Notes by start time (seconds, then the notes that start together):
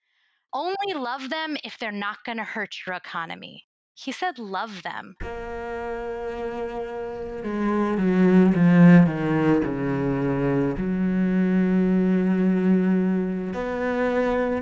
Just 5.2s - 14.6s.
5.22 A#3
7.43 G#3
7.97 F#3
8.54 F3
9.06 D#3
9.64 C#3
10.77 F#3
13.53 B3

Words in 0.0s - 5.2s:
Only love them if they're not going to hurt your economy. He said, love them.